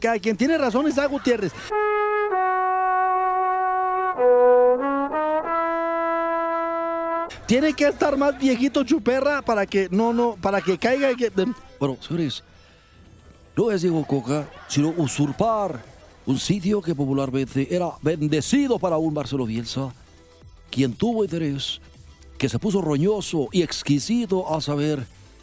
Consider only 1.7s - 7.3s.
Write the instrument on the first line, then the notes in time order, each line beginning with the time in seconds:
trombone
1.70 G#4
2.30 F#4
4.16 B3
4.79 C#4
5.12 D#4
5.44 E4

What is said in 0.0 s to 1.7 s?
cada quien. Tiene razón Isaac Gutiérrez.